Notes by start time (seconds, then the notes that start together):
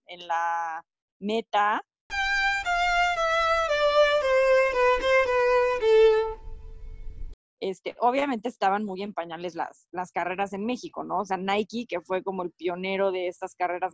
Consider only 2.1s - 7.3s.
2.10 G5
2.65 F5
3.16 E5
3.68 D5
4.21 C5
4.73 B4
5.01 C5
5.26 B4
5.81 A4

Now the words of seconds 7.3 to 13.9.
Este, obviamente estaban muy en pañales las, las carreras en México, ¿no? O sea, Nike, que fue como el pionero de estas carreras